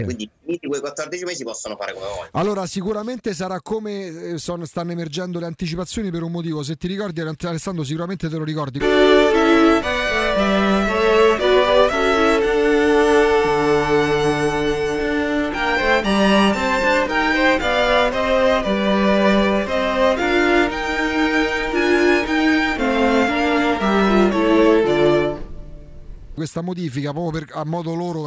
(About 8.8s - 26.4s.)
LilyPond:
<<
  \new Staff \with { instrumentName = "violin" } { \time 4/4 \tempo 4 = 116 d''4 e''4 fis''4 e''4~ | e''4 d''4 e''4 fis''4~ | fis''1~ | fis''4 g''4 ais''4 a''4 |
g''4 f''4 dis''4 d''4~ | d''4 dis''4 f''4 g''4~ | g''4 gis''4 g''4 f''4~ | f''4 e''4 cis''4 d''4 | }
  \new Staff \with { instrumentName = "violin" } { \time 4/4 a'2 d''2 | cis''4 b'4 a'2~ | a'1~ | a'4 ais'8 c''8 d''4 c''4 |
ais'8 c''8 d''4 c''4 b'4~ | b'4 c''4 ais'2~ | ais'2. c''4 | ais'2 a'2 | }
  \new Staff \with { instrumentName = "viola" } { \time 4/4 fis'4 e'4 b'2 | a'4 fis'8 g'8 fis'8 e'8 d'4~ | d'1~ | d'2 g'2~ |
g'1~ | g'2 f'4 dis'4~ | dis'4 f'4 dis'4 c'4 | d'4 g'8 f'8 e'4 f'4 | }
  \new Staff \with { instrumentName = "cello" } { \time 4/4 d'4 cis'4 b8 a8 g4 | a4 b4 cis'4 d'4~ | d'4 d2. | d'4 ais8 a8 g4 c'8 d'8 |
dis'4 b4 c'4 g4~ | g4 c'4 d'4 dis'4~ | dis'4 d'4 dis'4 a4 | ais4 g4 a4 d4 | }
>>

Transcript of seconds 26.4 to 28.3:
Questa modifica, proprio per- a modo loro,